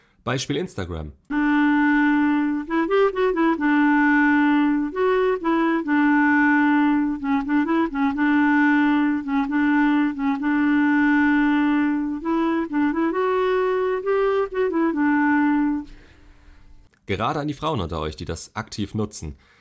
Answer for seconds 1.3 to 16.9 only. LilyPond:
\new Staff \with { instrumentName = "clarinet" } { \time 4/4 \tempo 4 = 132 d'2. e'8 g'8 | fis'8 e'8 d'2. | fis'4 e'4 d'2~ | d'4 cis'8 d'8 e'8 cis'8 d'4~ |
d'4. cis'8 d'4. cis'8 | d'1 | e'4 d'8 e'8 fis'2 | g'4 fis'8 e'8 d'2 | }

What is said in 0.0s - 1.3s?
Beispiel Instagram.